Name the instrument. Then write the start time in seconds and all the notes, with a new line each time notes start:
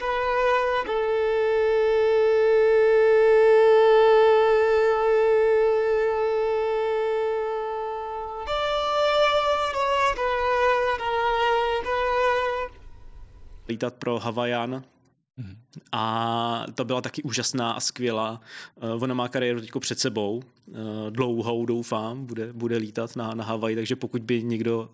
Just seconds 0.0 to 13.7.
violin
0.00 B4
0.86 A4
8.46 D5
9.73 C#5
10.16 B4
10.98 A#4
11.84 B4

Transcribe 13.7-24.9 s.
lítat pro Havajan, a to byla taky úžasná a skvělá. Eh, ona má kariéru teď před sebou, eh, dlouhou doufám, bude, bude lítat na, na Havaj, takže pokud by někdo